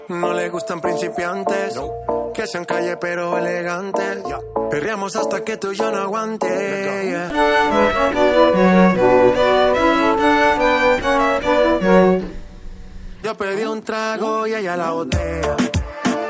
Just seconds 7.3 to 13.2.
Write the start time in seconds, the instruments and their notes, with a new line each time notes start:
7.30 cello D4, saxophone D4 A4, violin F#5
7.69 cello G#3, saxophone B4, violin E5
7.90 cello A#3, saxophone C#4 C#5
8.12 cello B3, saxophone D4 F#4, violin D5
8.32 saxophone E4 B4
8.52 cello F#3, saxophone F#4, violin C#5
8.71 saxophone A#4
8.93 cello B2, saxophone D4 F#4, violin B4
9.33 cello B3, saxophone F#4 B4, violin D5
9.73 cello C#4, saxophone E4, violin E5
9.98 saxophone A4
10.17 saxophone D4, cello D4, violin F#5
10.56 cello B3, saxophone B4, violin G5
10.99 cello A#3, saxophone C#4 C#5, violin F#5
11.18 violin E5
11.41 cello B3, saxophone D4 B4, violin D5
11.60 saxophone E4
11.79 cello F#3, saxophone F#4 A#4, violin C#5